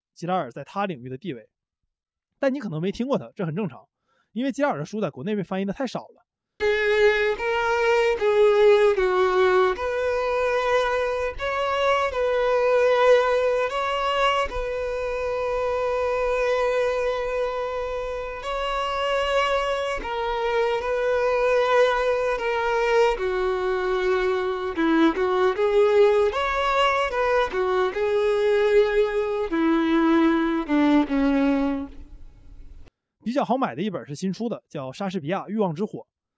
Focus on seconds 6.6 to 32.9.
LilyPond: \new Staff \with { instrumentName = "violin" } { \time 4/4 \tempo 4 = 76 gis'4 ais'4 gis'4 fis'4 | b'2 cis''4 b'4~ | b'4 cis''4 b'2~ | b'2. cis''4~ |
cis''4 ais'4 b'2 | ais'4 fis'2 e'8 fis'8 | gis'4 cis''4 b'8 fis'8 gis'4~ | gis'4 e'4. d'8 cis'4 | }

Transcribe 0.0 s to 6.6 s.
吉拉尔在他领域的地位。但你可能没听过他，这很正常，因为吉拉尔的书在国内被翻译的太少了。